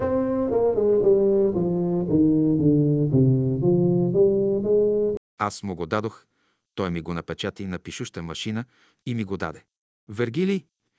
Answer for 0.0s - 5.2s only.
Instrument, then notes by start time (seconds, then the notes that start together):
tuba
0.00 C4
0.50 A#3
0.75 G#3
1.02 G3
1.54 F3
2.09 D#3
2.58 D3
3.12 C3
3.61 F3
4.13 G3
4.63 G#3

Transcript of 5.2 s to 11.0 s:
Аз му го дадох, той ми го напечата и на пишуща машина и ми го даде. Вергили,